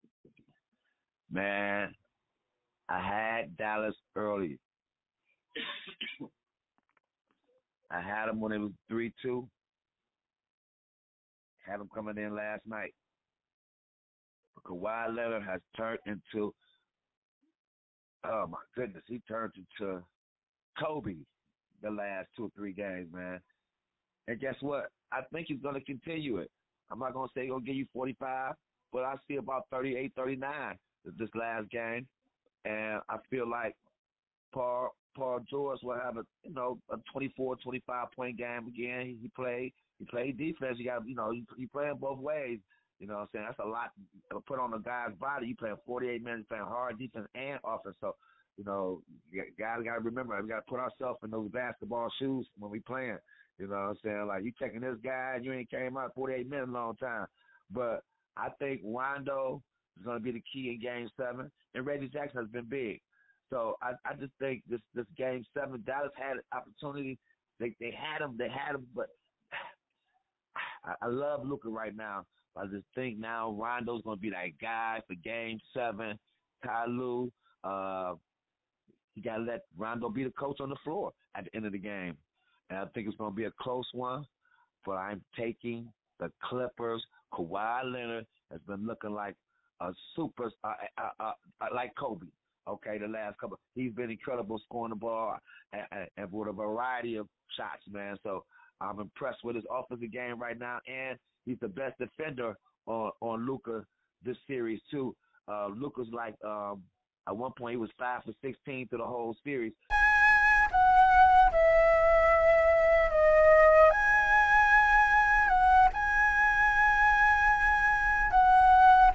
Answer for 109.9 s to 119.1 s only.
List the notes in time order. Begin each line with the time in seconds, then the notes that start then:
109.90 G#5
110.71 F#5
111.51 E5
113.10 D#5
113.90 G#5
115.48 F#5
115.93 G#5
118.30 F#5